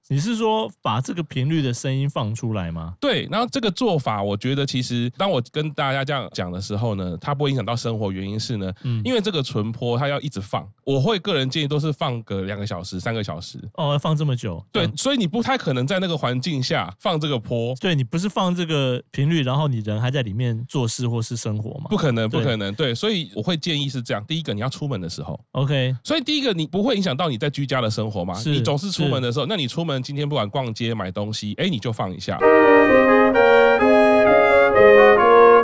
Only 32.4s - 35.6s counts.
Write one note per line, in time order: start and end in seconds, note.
32.40 32.63 D#4
32.40 33.07 G4
32.40 32.87 A#4
32.40 33.34 D#5
32.63 32.87 D4
32.87 33.35 C4
32.87 33.32 C5
33.08 33.31 G#4
33.32 33.80 A#3
33.32 33.78 A#4
33.32 33.78 C#5
33.32 33.79 G5
33.78 34.26 C4
33.78 34.95 G#4
33.78 34.49 D#5
33.78 34.26 G#5
34.26 34.74 C#4
34.26 34.72 F5
34.49 34.70 C#5
34.70 35.17 C5
34.70 35.17 D#5
34.77 35.20 G#3
34.97 35.16 F#4
35.16 35.63 A#3
35.16 35.63 F4
35.16 35.63 A#4
35.16 35.63 C#5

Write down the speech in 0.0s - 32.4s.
你是说把这个频率的声音放出来吗？对，然后这个做法，我觉得其实当我跟大家这样讲的时候呢，它不会影响到生活，原因是呢，嗯，因为这个纯坡它要一直放，我会个人建议都是放个两个小时、三个小时。哦，要放这么久？对，所以你不太可能在那个环境下放这个坡。对，你不是放这个频率，然后你人还在里面做事或是生活吗？不可能，不可能。对，所以我会建议是这样：第一个，你要出门的时候，OK。所以第一个，你不会影响到你在居家的生活吗？你总是出门的时候，那你出门。今天不管逛街买东西，哎，你就放一下。